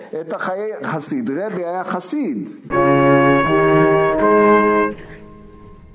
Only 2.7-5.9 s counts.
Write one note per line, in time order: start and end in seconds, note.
2.70 3.44 C#3
2.70 3.45 C#4
2.70 3.46 F4
2.70 4.18 C#5
3.44 4.18 D#3
3.44 4.94 D#4
3.44 4.18 G4
4.18 4.93 G#3
4.18 4.92 G#4
4.18 4.95 C5